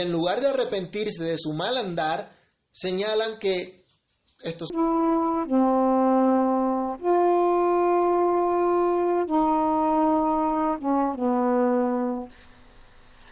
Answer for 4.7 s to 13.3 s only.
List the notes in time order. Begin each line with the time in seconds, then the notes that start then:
4.70 E4
5.45 C4
6.99 F4
9.25 D#4
10.78 C#4
11.15 B3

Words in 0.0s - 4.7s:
en lugar de arrepentirse de su mal andar, señalan que estos